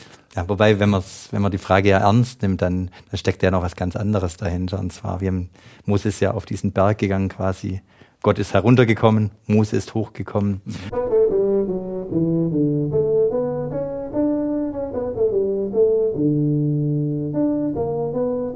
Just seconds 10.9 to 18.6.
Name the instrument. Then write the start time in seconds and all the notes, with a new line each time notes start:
tuba
10.92 B3
11.09 A3
11.29 G3
11.67 F#3
12.11 E3
12.51 D3
12.91 A3
13.30 B3
13.70 C#4
14.13 D4
14.72 C#4
14.93 B3
15.16 A3
15.31 G3
15.73 A3
16.15 D3
17.33 D4
17.75 A#3
18.13 B3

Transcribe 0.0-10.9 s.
Ja, wobei, wenn man wenn man die Frage ja ernst nimmt, dann, dann steckt ja noch was ganz anderes dahinter. Und zwar, wir haben, Mose ist ja auf diesen Berg gegangen quasi. Gott ist heruntergekommen, Mose ist hochgekommen mhm.